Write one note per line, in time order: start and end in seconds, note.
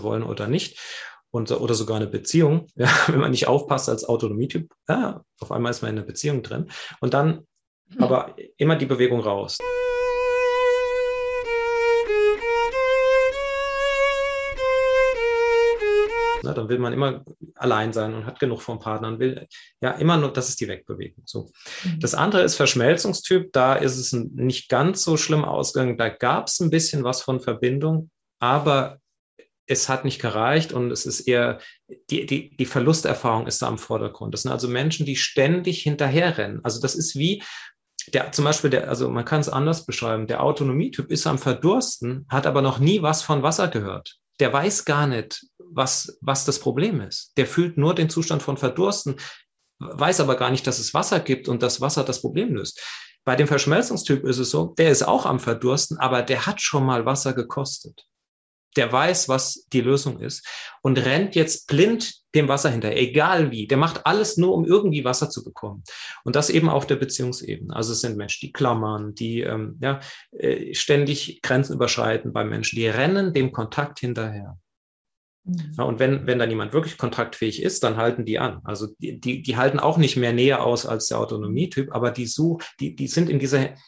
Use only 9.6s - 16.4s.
9.60 11.44 B4
11.44 12.05 A#4
12.07 12.38 G#4
12.40 12.71 A#4
12.71 13.31 C5
13.31 14.55 C#5
14.57 15.14 C5
15.14 15.76 A#4
15.79 16.08 G#4
16.08 16.39 A#4